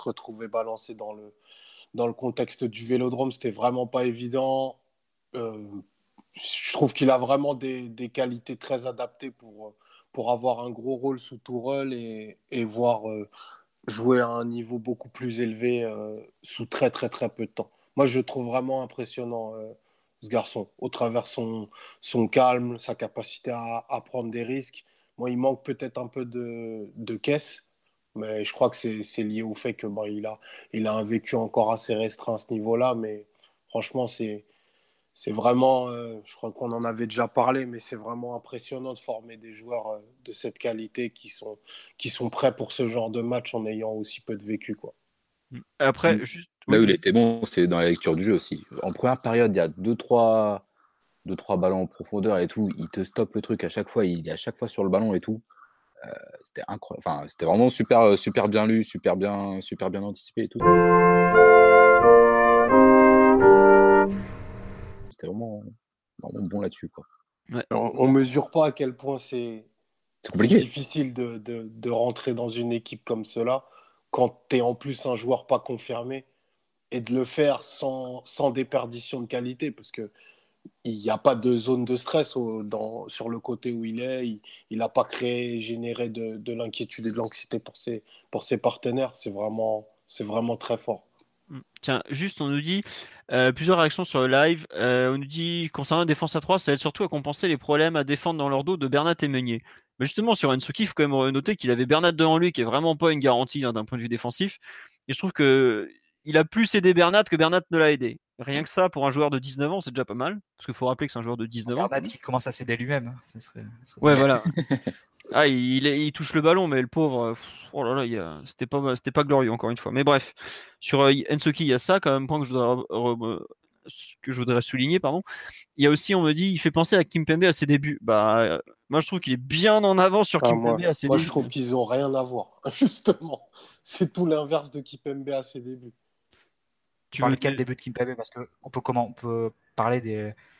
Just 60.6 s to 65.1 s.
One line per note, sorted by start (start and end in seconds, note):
60.60 61.31 F3
60.60 62.67 F4
60.60 61.30 A4
60.60 61.34 C5
61.31 62.00 A3
61.31 62.02 C5
61.31 62.02 F5
62.01 62.70 A#3
62.01 62.69 A#4
62.01 62.68 D5
62.68 63.39 C4
62.68 63.39 D#4
62.68 64.07 G4
62.68 63.37 C5
63.40 64.11 G3
63.40 64.09 D4
63.40 64.09 A#4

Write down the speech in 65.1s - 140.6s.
C'était vraiment, vraiment bon là-dessus. Quoi. Ouais. On, ne mesure pas à quel point c'est compliqué. difficile de, de, de, rentrer dans une équipe comme cela quand tu es en plus un joueur pas confirmé et de le faire sans, sans déperdition de qualité parce que il n'y a pas de zone de stress au, dans, sur le côté où il est. Il n'a pas créé, généré de, de l'inquiétude et de l'anxiété pour ses, pour ses partenaires. C'est vraiment, c'est vraiment très fort. Tiens, juste, on nous dit euh, plusieurs réactions sur le live. Euh, on nous dit concernant la défense à 3, ça aide surtout à compenser les problèmes à défendre dans leur dos de Bernat et Meunier. Mais justement, sur Ensuki, il faut quand même noter qu'il avait Bernat devant lui, qui est vraiment pas une garantie hein, d'un point de vue défensif. Et je trouve que il a plus aidé Bernat que Bernat ne l'a aidé. Rien que ça, pour un joueur de 19 ans, c'est déjà pas mal. Parce qu'il faut rappeler que c'est un joueur de 19 Bernat ans. Bernat qui commence à s'aider lui-même. Serait, serait ouais, voilà. ah, il, il, il, touche le ballon, mais le pauvre, oh là là, c'était pas, c'était pas glorieux encore une fois. Mais bref, sur euh, Ensoki, il y a ça quand même point que je voudrais, que je voudrais souligner, pardon. Il y a aussi, on me dit, il fait penser à Kim Pembe à ses débuts. Bah, euh, moi, je trouve qu'il est bien en avance sur ah, Kim moi, Pembe à ses moi, débuts. je trouve qu'ils ont rien à voir, justement. C'est tout l'inverse de Kim Pembe à ses débuts. Tu parles quel début de Kim Pembe Parce qu'on peut comment on peut parler des